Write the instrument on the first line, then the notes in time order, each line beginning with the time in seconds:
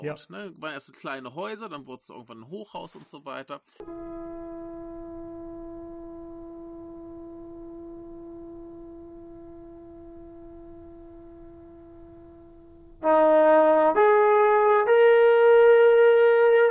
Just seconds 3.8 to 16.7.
trombone
3.80 E4
13.02 D#4
13.95 G#4
14.86 A#4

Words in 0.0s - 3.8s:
Ja. Ne? Waren erst kleine Häuser, dann wurde es irgendwann ein Hochhaus und so weiter.